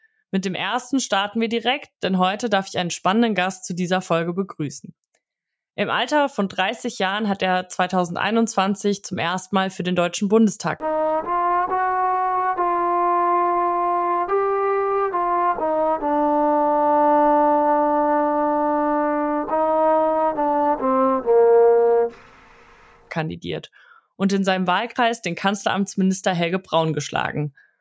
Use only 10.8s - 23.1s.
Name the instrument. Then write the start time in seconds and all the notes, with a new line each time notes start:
trombone
10.80 D#4
11.24 F4
11.69 F#4
12.56 F4
14.28 G4
15.12 F4
15.59 D#4
16.00 D4
19.50 D#4
20.35 D4
20.79 C4
21.23 A#3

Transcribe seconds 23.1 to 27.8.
kandidiert und in seinem Wahlkreis den Kanzleramtsminister Helge Braun geschlagen.